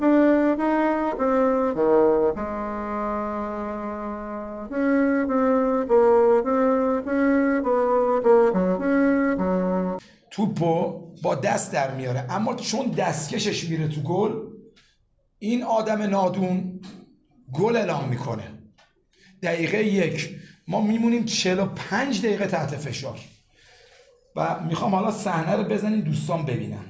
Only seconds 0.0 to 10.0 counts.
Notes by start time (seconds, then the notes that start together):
0.00 D4
0.57 D#4
1.17 C4
1.74 D#3
2.35 G#3
4.69 C#4
5.27 C4
5.88 A#3
6.43 C4
7.05 C#4
7.63 B3
8.22 A#3
8.53 F#3
8.78 C#4
9.37 F#3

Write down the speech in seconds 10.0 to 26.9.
توپو با دست در میاره. اما چون دستکشش میره تو گل این آدم نادون گل اعلام می‌کنه. دقیقه یک. ما میمونیم 45 دقیقه تحت فشار. و می‌خوام حالا صحنه رو بزنین دوستان ببینن.